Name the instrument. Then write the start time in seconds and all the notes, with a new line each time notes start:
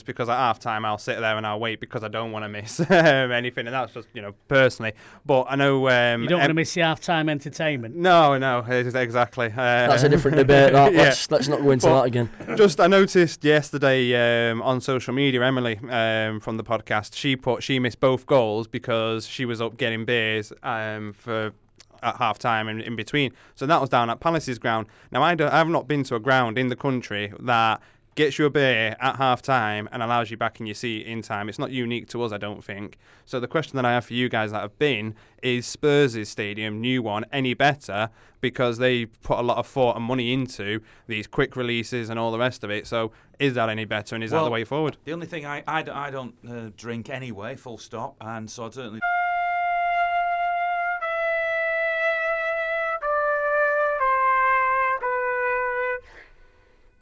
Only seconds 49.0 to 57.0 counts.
trumpet
49.00 F5
51.00 E5
53.01 D5
53.99 C5
55.01 B4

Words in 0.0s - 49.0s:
because at half time I'll sit there and I'll wait because I don't want to miss um, anything, and that's just you know personally. But I know um, You don't want to em- miss the half-time entertainment. No, no, exactly. Uh, That's a different debate. That. Yeah. Let's, let's not go into But- that again. just I noticed yesterday um, on social media, Emily um, from the podcast, she put she missed both goals because she was up getting beers um, for at half time and in between. So that was down at Palace's ground. Now I, don't, I have not been to a ground in the country that gets you a beer at half time and allows you back in your seat in time. It's not unique to us, I don't think. So the question that I have for you guys that have been is Spurs' stadium, new one, any better? Because they put a lot of thought and money into these quick releases and all the rest of it. So is that any better and is that the way forward? The only thing I I don't uh, drink anyway, full stop, and so I certainly